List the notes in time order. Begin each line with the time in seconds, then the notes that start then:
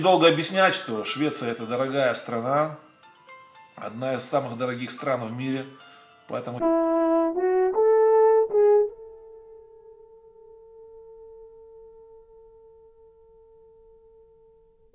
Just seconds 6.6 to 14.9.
6.60 E4
7.35 F#4
7.74 A4
8.50 G#4
8.88 A4